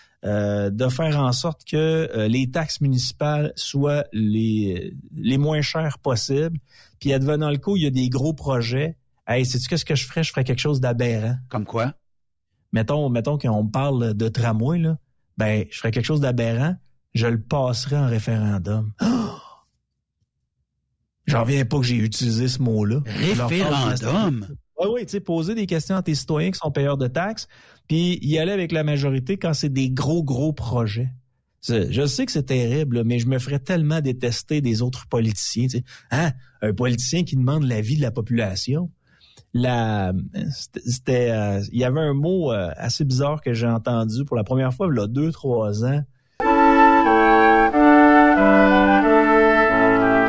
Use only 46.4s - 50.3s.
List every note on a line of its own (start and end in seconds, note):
46.40 47.04 C#4
46.40 47.70 E4
46.40 47.04 A4
46.40 47.05 A5
47.04 47.69 A3
47.04 47.69 C#5
47.04 47.70 G5
47.70 49.66 D4
47.70 48.36 D4
47.70 48.36 A4
47.70 48.35 F#5
48.35 49.01 G3
48.35 49.01 B4
48.35 48.68 E5
48.68 48.85 F#5
48.85 49.02 G5
49.01 49.66 A3
49.01 49.99 A4
49.01 50.28 E5
49.66 50.28 A2
49.66 50.28 C#4
50.00 50.28 G4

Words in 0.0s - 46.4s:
Euh, de faire en sorte que euh, les taxes municipales soient les, les moins chères possibles. Puis advenant le coup, il y a des gros projets. Hey, sais-tu qu'est-ce que je ferais? Je ferais quelque chose d'aberrant. Comme quoi? Mettons, mettons qu'on parle de tramway, là. Ben, je ferais quelque chose d'aberrant. Je le passerais en référendum. J'en reviens pas que j'ai utilisé ce mot-là. Référendum? Oui, oui, tu sais, poser des questions à tes citoyens qui sont payeurs de taxes, puis y aller avec la majorité quand c'est des gros, gros projets. Je sais que c'est terrible, mais je me ferais tellement détester des autres politiciens. Hein? Un politicien qui demande l'avis de la population. La, c'était, euh, il y avait un mot euh, assez bizarre que j'ai entendu pour la première fois il y a deux, trois ans.